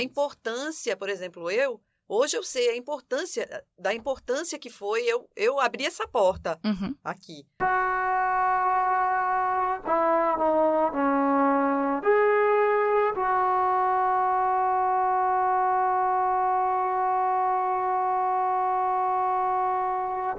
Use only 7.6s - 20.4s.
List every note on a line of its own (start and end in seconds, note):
7.60 9.81 F#4
9.86 10.37 E4
10.37 10.92 D#4
10.92 12.02 C#4
12.02 13.14 G#4
13.15 20.37 F#4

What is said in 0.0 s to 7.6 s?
importância, por exemplo, eu Hoje eu sei a importância da importância que foi eu, eu abrir essa porta uhum. aqui.